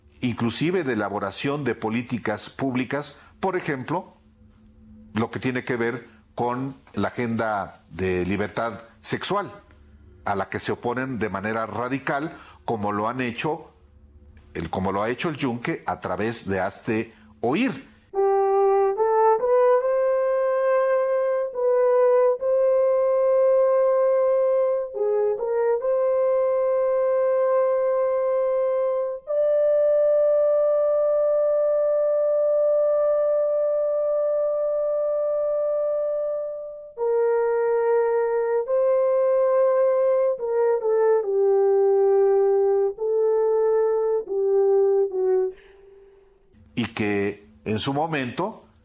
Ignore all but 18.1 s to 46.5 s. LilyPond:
\new Staff \with { instrumentName = "horn" } { \time 4/4 \tempo 4 = 70 g'4 a'8 b'8 c''2 | b'4 c''2. | gis'8 ais'8 c''2.~ | c''4 d''2.~ |
d''1~ | d''2 ais'2 | c''2 ais'8 a'8 g'4~ | g'4 a'4. g'4 fis'8 | }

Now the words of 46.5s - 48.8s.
y que en su momento